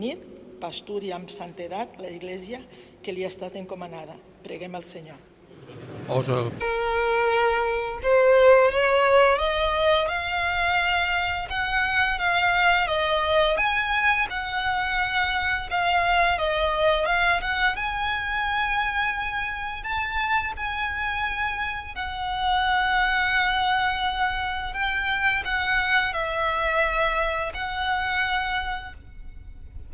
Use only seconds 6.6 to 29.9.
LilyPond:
\new Staff \with { instrumentName = "violin" } { \time 4/4 \tempo 4 = 86 ais'2 c''4 cis''4 | dis''4 f''2 fis''4 | f''4 dis''4 gis''4 fis''4~ | fis''4 f''4 dis''4 f''8 fis''8 |
gis''2. a''4 | gis''2 fis''2~ | fis''2 g''4 fis''4 | e''2 fis''2 | }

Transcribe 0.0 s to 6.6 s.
nit, pasturi amb santedat la Iglesia que li ha estat encomanada. Preguem al Senyor. Os lo,